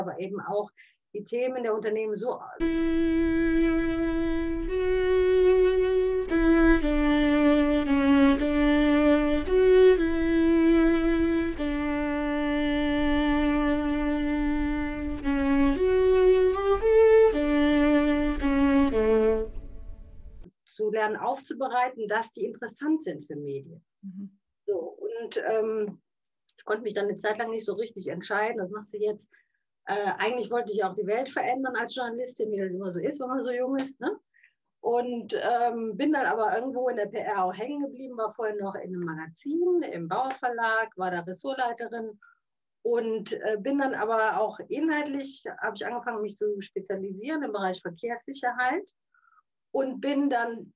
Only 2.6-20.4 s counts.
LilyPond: \new Staff \with { instrumentName = "viola" } { \time 4/4 \tempo 4 = 114 e'1 | fis'2. e'4 | d'2 cis'4 d'4~ | d'4 fis'4 e'2~ |
e'4 d'2.~ | d'1 | cis'4 fis'4. g'8 a'4 | d'2 cis'4 a4 | }